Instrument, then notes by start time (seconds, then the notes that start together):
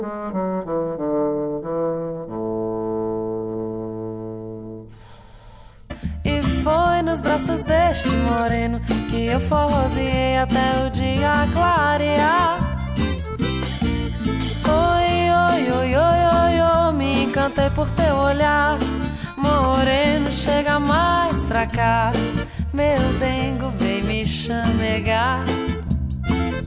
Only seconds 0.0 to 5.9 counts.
bassoon
0.00 G#3
0.32 F#3
0.64 E3
0.96 D3
1.61 E3
2.26 A2